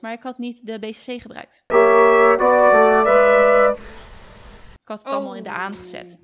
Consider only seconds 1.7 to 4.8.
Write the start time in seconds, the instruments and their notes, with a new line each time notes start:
1.70 bassoon A#3, trombone G4, saxophone C#5, trumpet E5
2.38 bassoon B3, trombone F#4, trumpet D5, saxophone D5
2.71 bassoon A3
3.05 bassoon G#3, trombone B4, trumpet E5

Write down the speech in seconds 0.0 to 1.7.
Maar ik had niet de BCC gebruikt.